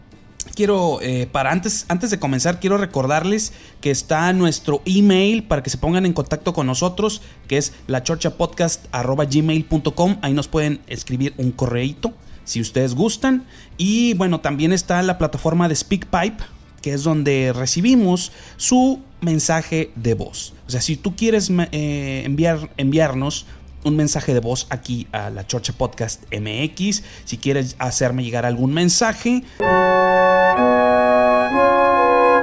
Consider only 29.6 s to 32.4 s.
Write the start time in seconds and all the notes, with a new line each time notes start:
29.60 F#3 F#4 C#5 A5
30.55 B3 D#5 G#5
31.50 C#4 F4 C#5
31.97 B4